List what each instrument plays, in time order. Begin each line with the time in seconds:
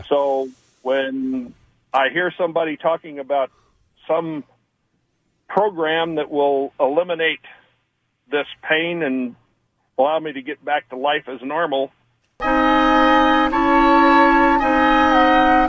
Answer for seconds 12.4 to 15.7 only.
12.40 bassoon C4, clarinet D#4, oboe D#5, flute G#5
13.51 bassoon C#4, clarinet E4, oboe C#5, flute A5
14.59 bassoon C4, clarinet D#4, oboe D#5, flute G#5
15.12 flute F#5